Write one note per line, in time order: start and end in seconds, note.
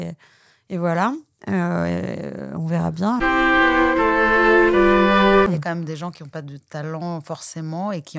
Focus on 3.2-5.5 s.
3.20 3.56 C4
3.20 4.33 E4
3.20 3.96 G4
3.20 4.72 C5
3.58 3.96 B3
3.97 4.73 A3
3.97 4.71 A4
4.34 5.10 F4
4.71 5.46 G3
4.71 5.46 B4
4.71 5.46 D5
5.11 5.46 G4